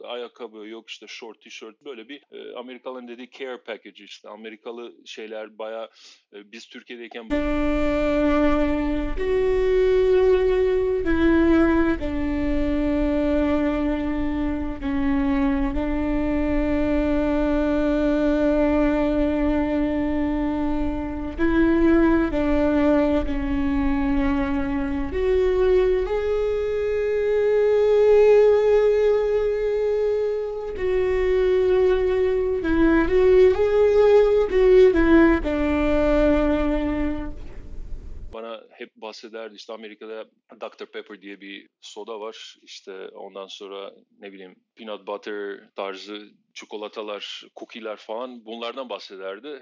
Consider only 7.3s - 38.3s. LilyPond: \new Staff \with { instrumentName = "viola" } { \time 4/4 \tempo 4 = 64 d'2 fis'2 | e'4 d'2. | cis'4 d'2.~ | d'2. e'4 |
d'4 cis'2 fis'4 | gis'1~ | gis'4 fis'2 e'8 fis'8 | gis'4 fis'8 e'8 d'2 | }